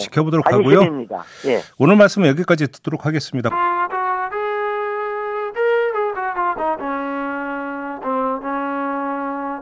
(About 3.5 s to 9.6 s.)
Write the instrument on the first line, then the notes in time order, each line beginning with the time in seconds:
trombone
3.50 F4
3.91 F#4
4.31 G#4
5.55 A#4
5.93 G#4
6.15 F#4
6.36 F4
6.58 D#4
6.79 C#4
8.03 C4
8.41 C#4